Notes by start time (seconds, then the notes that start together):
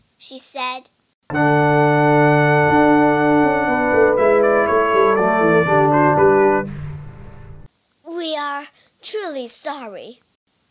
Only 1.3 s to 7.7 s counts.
1.30 D3 D4 A4 F#5
2.68 D4
3.43 C#4
3.67 B3 B4
3.92 A3
4.16 G#3 E4 E5
4.42 D5
4.66 A3 A4 C#5
4.93 G3
5.15 F#3 A3 D5
5.40 E3
5.65 D3 D4 G4
5.91 F#4 C5
6.16 G3 G4 B4